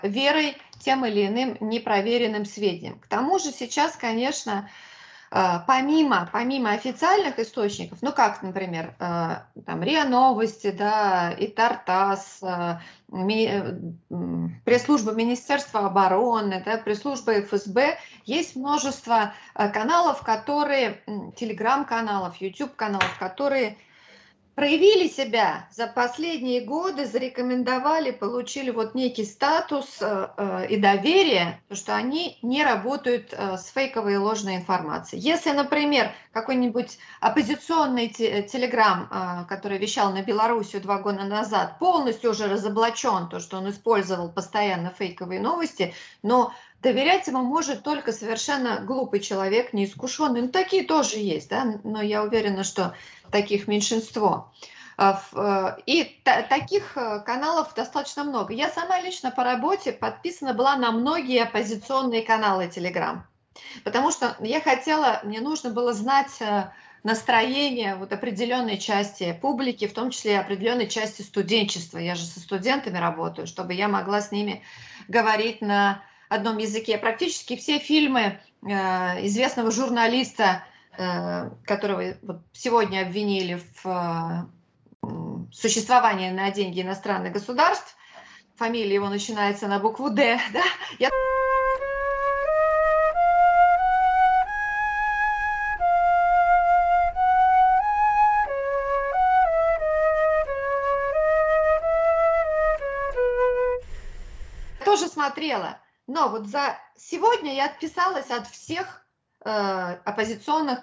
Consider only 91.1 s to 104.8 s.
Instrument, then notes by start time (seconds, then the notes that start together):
flute
91.10 C5
91.78 C#5
92.45 D#5
93.13 F5
93.77 F#5
94.45 G#5
95.78 F5
97.12 F#5
97.79 G#5
98.46 C#5
99.12 F#5
99.44 E5
99.78 D#5
100.46 C#5
101.12 D#5
101.80 E5
102.43 D#5
102.79 C#5
103.14 B4